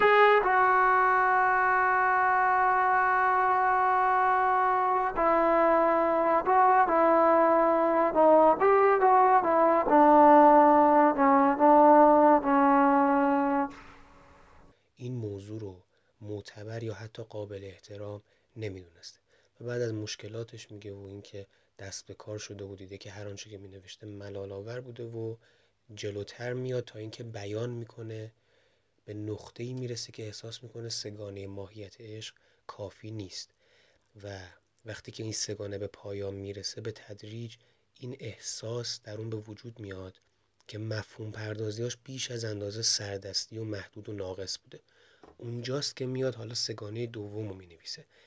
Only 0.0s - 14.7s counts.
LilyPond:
\new Staff \with { instrumentName = "trombone" } { \time 4/4 \tempo 4 = 140 gis'4 fis'2.~ | fis'1~ | fis'1 | e'2. fis'4 |
e'2. dis'4 | g'4 fis'4 e'4 d'4~ | d'2 cis'4 d'4~ | d'4 cis'2. | }